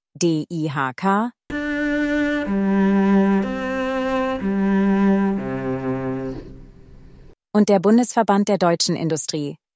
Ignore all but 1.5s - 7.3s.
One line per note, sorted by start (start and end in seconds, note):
1.50 2.46 D4
2.46 3.43 G3
3.43 4.39 C4
4.40 5.37 G3
5.37 6.33 C3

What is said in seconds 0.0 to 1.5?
DIHK,